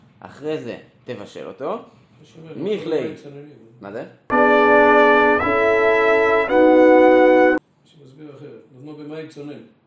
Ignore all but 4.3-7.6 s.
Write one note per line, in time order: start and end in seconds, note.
4.30 5.40 B3
4.30 5.39 D4
4.30 5.40 G#4
4.30 5.39 D5
5.39 6.50 C#4
5.39 6.47 E4
5.39 6.47 A4
5.39 6.48 E5
6.47 7.56 B3
6.47 7.58 D#4
6.47 7.57 F#4
6.47 7.57 F#5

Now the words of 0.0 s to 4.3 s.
אחרי זה תבשל אותו. במים צוננים. מה זה?